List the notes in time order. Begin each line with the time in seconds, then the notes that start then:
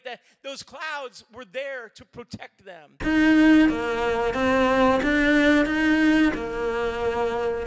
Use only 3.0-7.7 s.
3.03 D#4
3.69 A#3
4.33 C4
5.02 D4
5.65 D#4
6.33 A#3